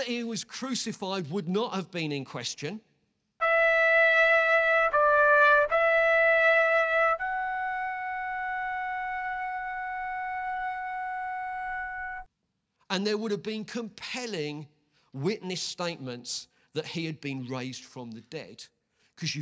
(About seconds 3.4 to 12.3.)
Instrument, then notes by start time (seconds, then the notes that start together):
trumpet
3.40 E5
4.92 D5
5.70 E5
7.18 F#5